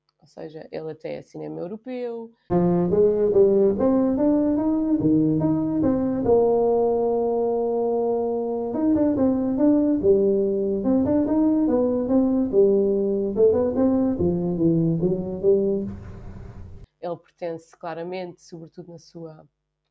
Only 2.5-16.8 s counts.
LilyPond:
\new Staff \with { instrumentName = "tuba" } { \time 4/4 \tempo 4 = 144 f4 gis4 g4 c'4 | d'4 dis'4 dis4 dis'4 | c'4 ais2.~ | ais2. dis'8 d'8 |
c'4 d'4 g2 | c'8 d'8 dis'4 b4 c'4 | g2 a8 b8 c'4 | f4 e4 fis4 g4 | }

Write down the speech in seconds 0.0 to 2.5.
ou seja, ele até é cinema europeu,